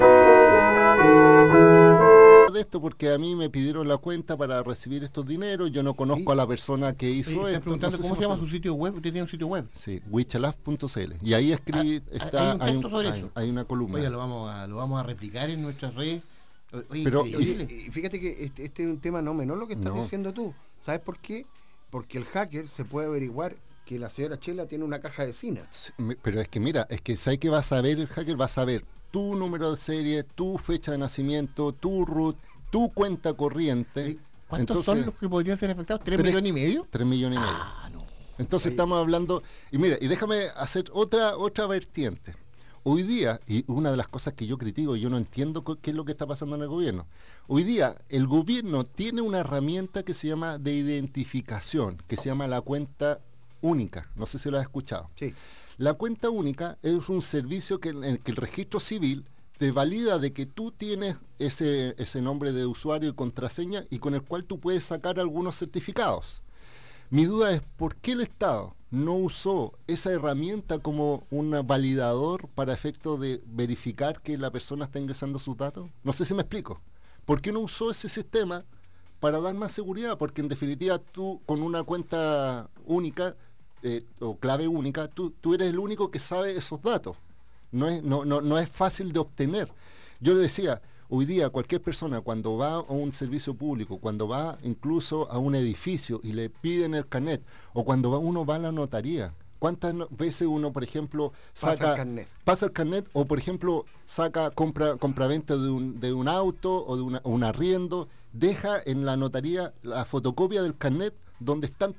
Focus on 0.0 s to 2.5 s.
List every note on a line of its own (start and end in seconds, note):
0.00 0.24 B3
0.00 0.74 D#4
0.00 0.49 F#4
0.00 1.97 B4
0.24 0.49 A#3
0.51 0.99 G#3
0.51 1.01 G#4
0.75 0.97 E4
0.97 1.49 D#3
0.97 1.47 F#4
0.97 1.50 A4
1.50 1.98 E3
1.50 2.48 E4
1.50 1.97 G#4
1.97 2.47 A3
1.97 2.46 A4
1.97 2.48 C5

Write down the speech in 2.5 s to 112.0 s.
de esto porque a mí me pidieron la cuenta para recibir estos dineros, yo no conozco a la persona que hizo esto. preguntando cómo se llama su sitio web, usted tiene un sitio web. Sí, wichalaf.cl. Y ahí escribe, ah, está, hay, una columna. Oye, lo vamos a, lo vamos a replicar en nuestras redes. Pero fíjate que este, este, es un tema no menor lo que estás diciendo tú. ¿Sabes por qué? Porque el hacker se puede averiguar que la señora Chela tiene una caja de cina. Pero es que mira, es que ¿sabes que va a saber el hacker? Va a saber tu número de serie, tu fecha de nacimiento, tu root, tu cuenta corriente. ¿Cuántos son los que podrían ser afectados? ¿Tres, millones y medio? Tres millones y medio. Ah, no. Entonces estamos hablando, y mira, y déjame hacer otra, otra vertiente. Hoy día, y una de las cosas que yo critico, yo no entiendo qué es lo que está pasando en el gobierno. Hoy día el gobierno tiene una herramienta que se llama de identificación, que se llama la cuenta única. No sé si lo has escuchado. Sí. La cuenta única es un servicio que, en el que el registro civil te valida de que tú tienes ese, ese nombre de usuario y contraseña y con el cual tú puedes sacar algunos certificados. Mi duda es, ¿por qué el Estado no usó esa herramienta como un validador para efecto de verificar que la persona está ingresando sus datos? No sé si me explico. ¿Por qué no usó ese sistema para dar más seguridad? Porque en definitiva tú con una cuenta única eh, o clave única, tú, tú, eres el único que sabe esos datos. No es, no, no, no es fácil de obtener. Yo le decía, Hoy día cualquier persona cuando va a un servicio público, cuando va incluso a un edificio y le piden el carnet, o cuando va, uno va a la notaría, ¿Cuántas veces uno, por ejemplo, saca, pasa el carnet, pasa el carnet o, por ejemplo, saca compra compraventa de un, de un auto o de un arriendo, deja en la notaría la fotocopia del carnet donde están